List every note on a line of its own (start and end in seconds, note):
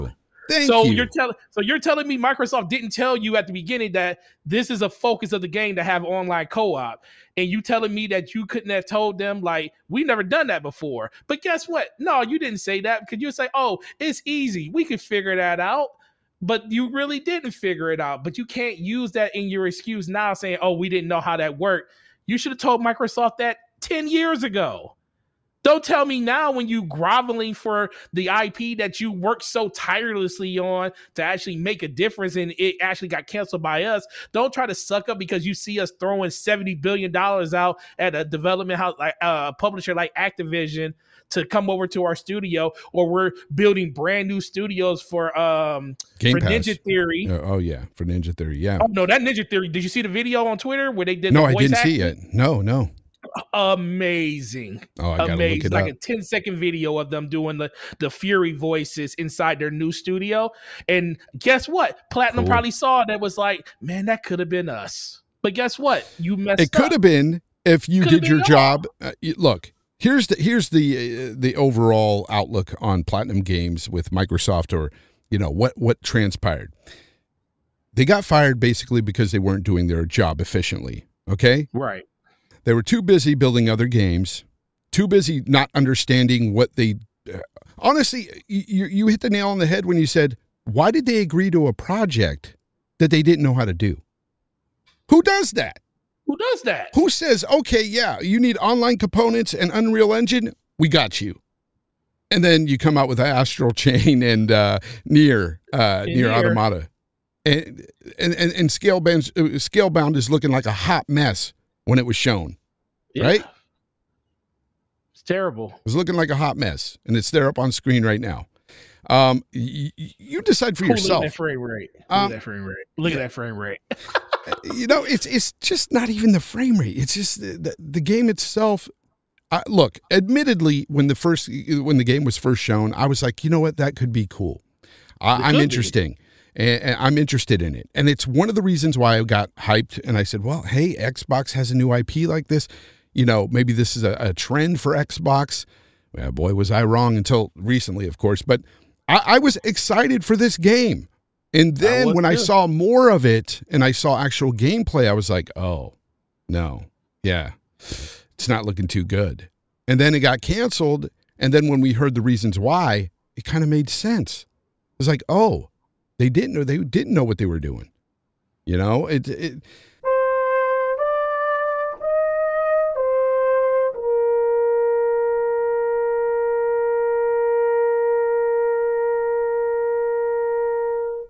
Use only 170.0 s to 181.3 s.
170.03 170.98 C5
170.98 171.96 D5
172.00 172.95 D#5
172.95 173.93 C5
173.94 181.30 A#4